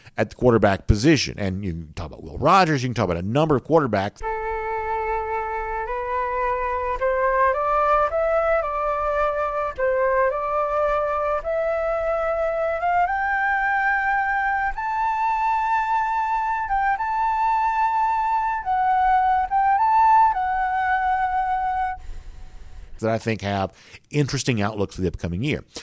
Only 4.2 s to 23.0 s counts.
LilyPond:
\new Staff \with { instrumentName = "flute" } { \time 4/4 \tempo 4 = 108 a'2. b'4~ | b'4 c''4 d''4 e''4 | d''2 c''4 d''4~ | d''4 e''2~ e''8 f''8 |
g''2. a''4~ | a''2~ a''8 g''8 a''4~ | a''2 fis''4. g''8 | a''4 fis''2. | }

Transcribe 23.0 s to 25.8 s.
that I think have interesting outlooks for the upcoming year.